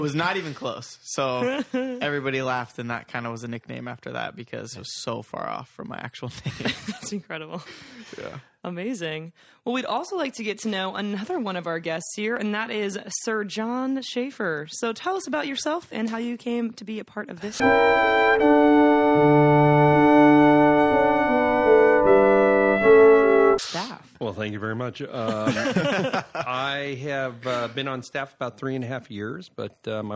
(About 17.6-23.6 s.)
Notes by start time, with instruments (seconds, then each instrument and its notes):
17.60 tuba C#4, trombone E4, horn A#4, trumpet G5
18.00 horn A4
18.39 trombone D4, tuba D4, trumpet F#5
19.15 tuba D3
19.92 tuba D4
20.91 tuba C#4
21.26 tuba B3, horn B4
21.64 tuba A3
22.04 tuba G3, trumpet E5
22.80 tuba A3, trombone C#4, horn A4
23.20 horn G4